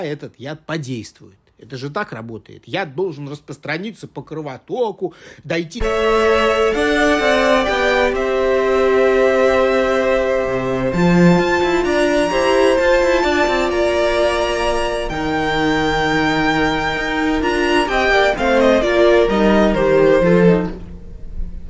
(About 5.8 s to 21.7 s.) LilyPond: <<
  \new Staff \with { instrumentName = "violin" } { \time 4/4 \tempo 4 = 129 e''2 fis''2 | g''4 e''2.~ | e''2. a''4~ | a''4 ais''2 a''4~ |
a''4 ais''2. | g''1~ | g''4 ais''4 g''4 f''8 dis''8 | d''4 dis''4 c''2 | }
  \new Staff \with { instrumentName = "violin" } { \time 4/4 cis''2 d''2~ | d''4 c''2.~ | c''1~ | c''4 d''4 c''2 |
d''1 | ais'1~ | ais'2 dis''8 d''8 c''4 | ais'2. a'4 | }
  \new Staff \with { instrumentName = "viola" } { \time 4/4 a'1 | g'1~ | g'2. f'4~ | f'2 g'4 f'4~ |
f'1 | dis'1~ | dis'4 f'4 g'4 c'4 | f'4 dis'4 g'4 f'8 dis'8 | }
  \new Staff \with { instrumentName = "cello" } { \time 4/4 a2 d'4 c'4 | b4 c'2.~ | c'2 c4 f4 | f'8 e'8 d'4 e'4 f'8 e'8 |
d'8 c'8 ais2. | dis1 | dis'4 d'4 c'8 ais8 a4 | ais4 g4 dis4 f4 | }
>>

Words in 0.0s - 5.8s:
этот яд подействует. Это же так работает. Яд должен распространиться по кровотоку, дойти